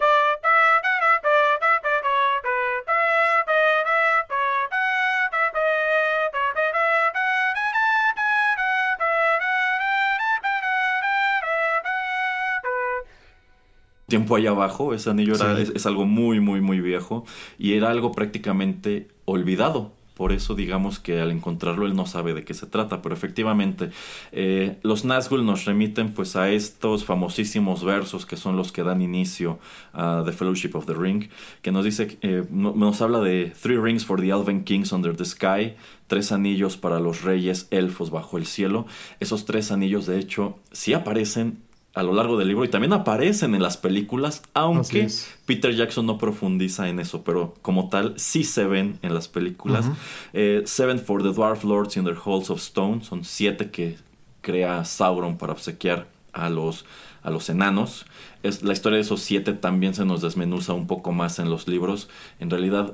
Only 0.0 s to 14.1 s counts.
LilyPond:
\new Staff \with { instrumentName = "trumpet" } { \time 4/4 \tempo 4 = 147 d''4 e''4 fis''8 e''8 d''4 | e''8 d''8 cis''4 b'4 e''4~ | e''8 dis''4 e''4 cis''4 fis''8~ | fis''4 e''8 dis''2 cis''8 |
dis''8 e''4 fis''4 gis''8 a''4 | gis''4 fis''4 e''4 fis''4 | g''4 a''8 g''8 fis''4 g''4 | e''4 fis''2 b'4 | }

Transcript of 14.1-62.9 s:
tiempo ahí abajo. Ese anillo era, es, algo muy, muy, muy viejo y era algo prácticamente olvidado. Por eso digamos que al encontrarlo él no sabe de qué se trata, pero efectivamente eh, los Nazgûl nos remiten pues a estos famosísimos versos que son los que dan inicio a The Fellowship of the Ring, que nos dice, eh, nos habla de Three Rings for the Elven Kings Under the Sky, tres anillos para los reyes elfos bajo el cielo. Esos tres anillos de hecho sí aparecen a lo largo del libro y también aparecen en las películas, aunque Peter Jackson no profundiza en eso, pero como tal sí se ven en las películas. Eh, Seven for the Dwarf Lords in their Halls of Stone, son siete que crea Sauron para obsequiar a los, a los enanos. Es, la historia de esos siete también se nos desmenuza un poco más en los libros. En realidad